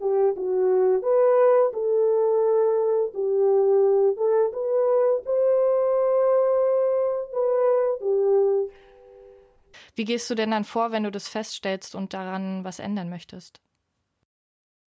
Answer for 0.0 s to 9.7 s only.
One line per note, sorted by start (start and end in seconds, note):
0.00 0.35 G4
0.36 1.02 F#4
1.02 1.72 B4
1.73 3.12 A4
3.14 4.17 G4
4.17 4.52 A4
4.53 5.22 B4
5.25 7.32 C5
7.32 8.00 B4
8.00 8.70 G4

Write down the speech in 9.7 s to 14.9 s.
Wie gehst du denn dann vor, wenn du das feststellst und daran was ändern möchtest?